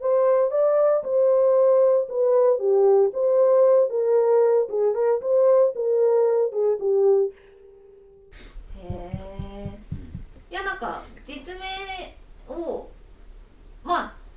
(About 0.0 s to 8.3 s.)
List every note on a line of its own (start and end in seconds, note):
0.00 0.51 C5
0.51 1.03 D5
1.03 2.08 C5
2.08 2.59 B4
2.59 3.11 G4
3.13 3.89 C5
3.89 4.68 A#4
4.69 4.94 G#4
4.94 5.20 A#4
5.21 5.73 C5
5.75 6.52 A#4
6.52 6.78 G#4
6.79 7.32 G4